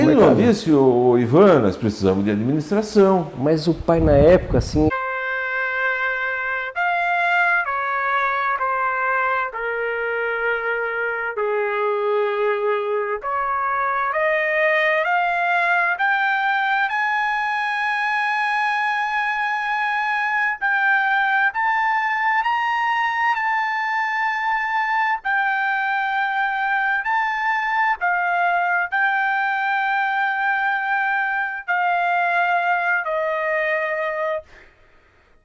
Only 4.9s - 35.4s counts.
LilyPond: \new Staff \with { instrumentName = "trumpet" } { \time 4/4 \tempo 4 = 65 c''2 f''4 cis''4 | c''4 ais'2 gis'4~ | gis'4 cis''4 dis''4 f''4 | g''4 gis''2.~ |
gis''4 g''4 a''4 ais''4 | a''2 g''2 | a''4 f''4 g''2~ | g''4 f''4. dis''4. | }